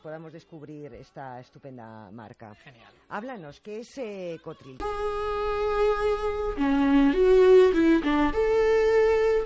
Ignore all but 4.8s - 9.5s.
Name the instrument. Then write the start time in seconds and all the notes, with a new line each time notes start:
viola
4.80 G#4
6.57 C#4
7.13 F#4
7.73 E4
8.03 D4
8.33 A4